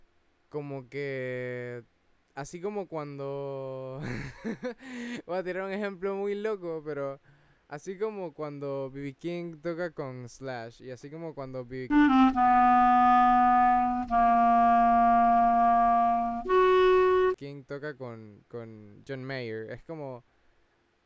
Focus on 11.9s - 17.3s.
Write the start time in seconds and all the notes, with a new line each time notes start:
11.90 D4
12.08 C4
12.33 B3
14.08 A#3
16.45 F#4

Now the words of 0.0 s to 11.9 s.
Como que... Así como cuando... Voy a tirar un ejemplo muy loco, pero... Así como cuando B.B. King toca con Slash y así como cuando B.B.